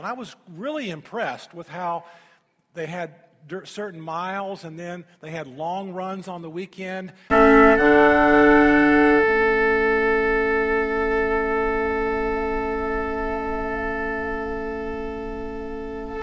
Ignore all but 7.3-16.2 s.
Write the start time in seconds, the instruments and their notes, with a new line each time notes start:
7.30 bassoon A3, clarinet C#4, oboe A4, flute E5
7.76 bassoon D3, clarinet D4, flute F#5
9.21 bassoon A3, clarinet C#4, flute E5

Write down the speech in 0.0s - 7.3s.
And I was really impressed with how they had certain miles and then they had long runs on the weekend.